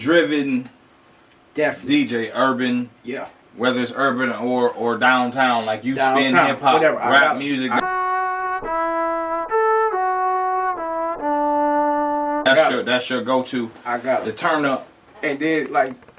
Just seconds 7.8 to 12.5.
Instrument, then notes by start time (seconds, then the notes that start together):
trombone
7.80 F#4
8.64 E4
9.49 A4
9.91 F#4
10.76 E4
11.19 D4